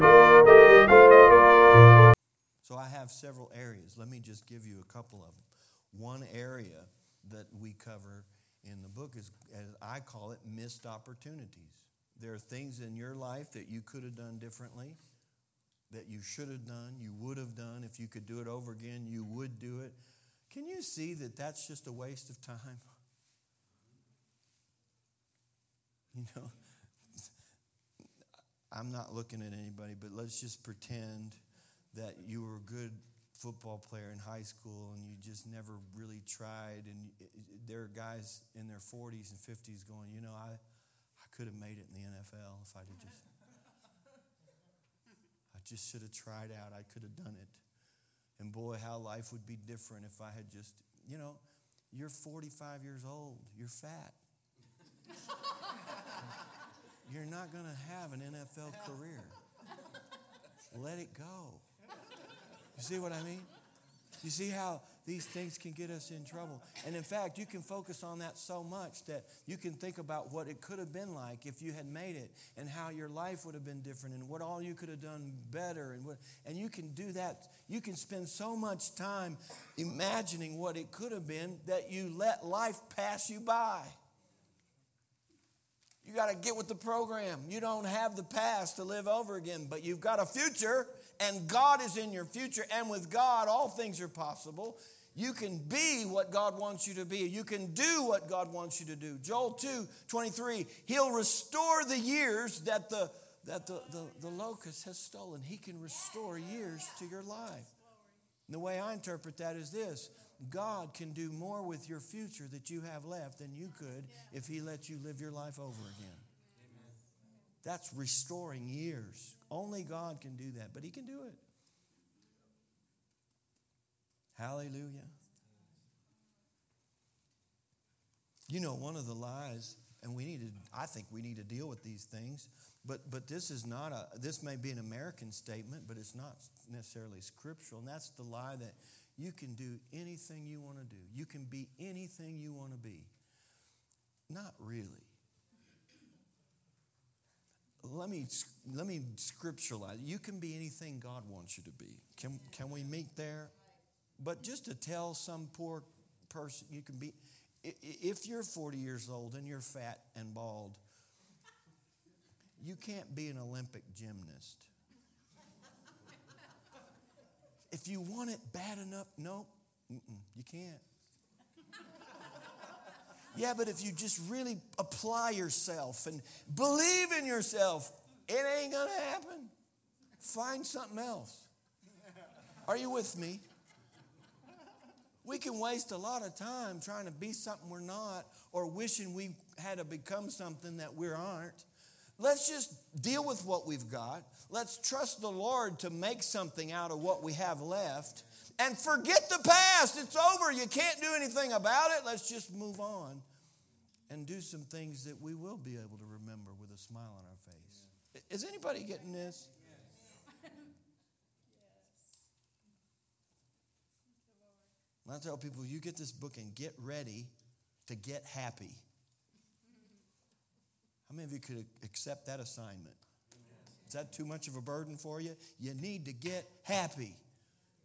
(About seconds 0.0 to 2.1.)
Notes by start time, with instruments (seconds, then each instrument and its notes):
0.00 tuba A#3, trombone F4, horn A#4, trumpet D5
0.45 tuba A3, trombone G4, trumpet D#5
0.66 tuba G3
0.87 tuba A3, trombone F4, horn C5, trumpet F5
1.10 trumpet D#5
1.28 tuba A#3, horn A#4, trumpet D5
1.73 tuba A#2
1.95 horn A4